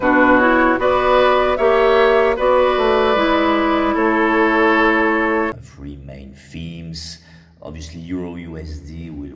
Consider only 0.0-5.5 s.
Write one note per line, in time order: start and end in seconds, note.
0.00 0.78 B2
0.00 0.40 D4
0.00 0.80 F#4
0.00 0.37 B4
0.37 0.78 E4
0.37 0.77 C#5
0.78 1.57 B3
0.78 1.57 F#4
0.78 1.57 B4
0.78 1.56 D5
1.56 2.37 A#3
1.56 2.37 G4
1.56 2.36 C#5
1.56 2.35 E5
2.36 2.77 B3
2.36 3.15 F#4
2.36 3.94 B4
2.36 3.96 D5
2.77 3.15 A3
3.15 3.94 G#3
3.15 5.52 E4
3.94 5.52 A3
3.94 5.52 A4
3.94 5.52 C#5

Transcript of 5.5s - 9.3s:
three main themes. Obviously, Euro USD will,